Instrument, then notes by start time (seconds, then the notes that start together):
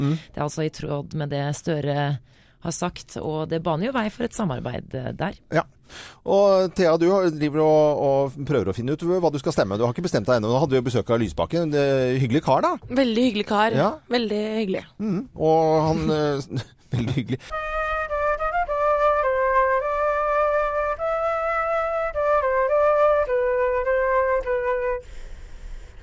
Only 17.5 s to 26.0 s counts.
flute
17.50 D#5
18.08 D5
18.38 D#5
18.51 F5
18.67 D5
19.23 C5
19.80 D5
20.98 E5
22.13 D5
22.41 C5
22.68 D5
23.27 B4
23.84 C5
24.44 B4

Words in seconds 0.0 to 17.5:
Det er altså i tråd med det Støre har sagt, og det baner jo vei for et samarbeid eh, der. Ja. Og Thea, du driver og, og prøver å finne ut hva du skal stemme. Du har ikke bestemt deg ennå. Nå hadde vi besøk av Lysbakken. Det- Hyggelig kar, da. Veldig hyggelig kar. Ja. Veldig hyggelig. Mm. Og han eh, Veldig hyggelig.